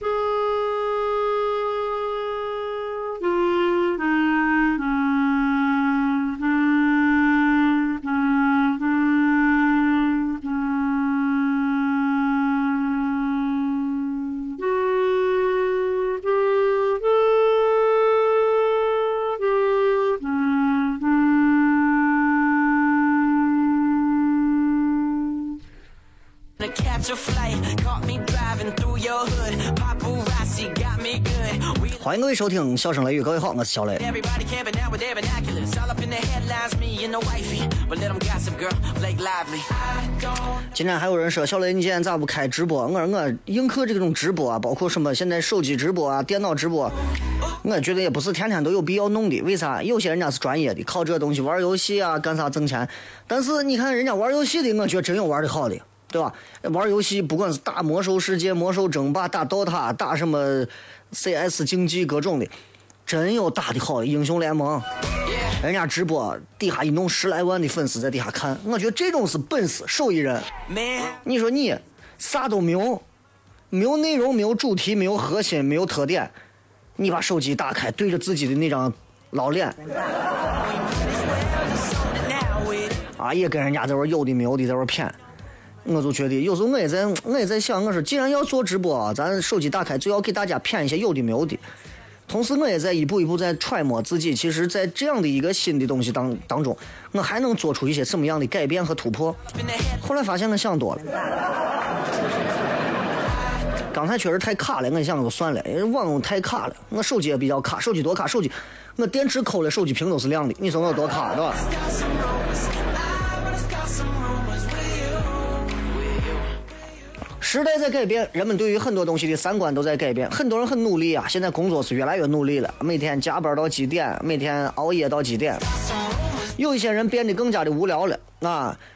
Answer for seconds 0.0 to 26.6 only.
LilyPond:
\new Staff \with { instrumentName = "clarinet" } { \time 4/4 \tempo 4 = 75 gis'1 | f'4 dis'4 cis'2 | d'2 cis'4 d'4~ | d'4 cis'2.~ |
cis'2~ cis'16 fis'4.~ fis'16~ | fis'16 g'4 a'2~ a'8.~ | a'16 g'4 cis'4 d'4.~ d'16~ | d'1 | }